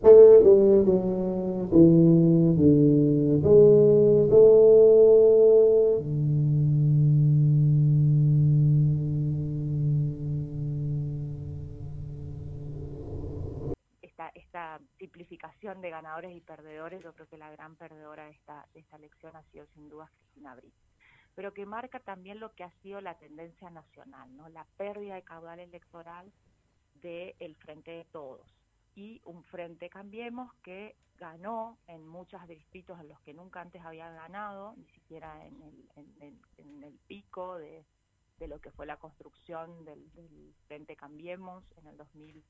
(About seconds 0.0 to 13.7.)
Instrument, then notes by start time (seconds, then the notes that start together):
tuba
0.03 A3
0.43 G3
0.85 F#3
1.71 E3
2.56 D3
3.43 G#3
4.30 A3
5.98 D3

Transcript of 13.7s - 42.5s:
esta, esta simplificación de ganadores y perdedores, yo creo que la gran perdedora de esta, de esta elección ha sido sin duda Cristina Brites pero que marca también lo que ha sido la tendencia nacional, ¿no? La pérdida de caudal electoral del el Frente de Todos y un Frente Cambiemos que ganó en muchos distritos en los que nunca antes había ganado, ni siquiera en el, en, el pico de, de, lo que fue la construcción del, del Frente Cambiemos en el